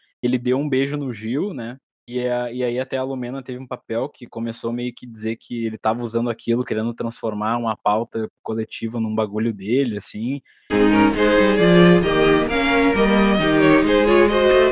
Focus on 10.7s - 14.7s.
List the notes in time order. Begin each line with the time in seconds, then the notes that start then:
10.70 G#2 C4 D#4 G#4
10.90 C#4 A#4
11.14 G#3 D#4 G#4 C5
11.39 G3
11.56 F3 F4 D5
12.01 D#3 A#3 G4 D#5
12.47 A#3 C#4 A#4 F5
12.94 G3 A#3 D#5
13.39 D#3 D#4 G4
13.60 C#5
13.83 G#3 G#4 C5
14.06 F4 C#5
14.28 F#4 C5 D#5
14.52 A3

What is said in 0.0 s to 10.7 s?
ele deu um beijo no Gil, né? E, a, e aí até a Lumena teve um papel que começou meio que dizer que ele estava usando aquilo, querendo transformar uma pauta coletiva num bagulho dele, assim,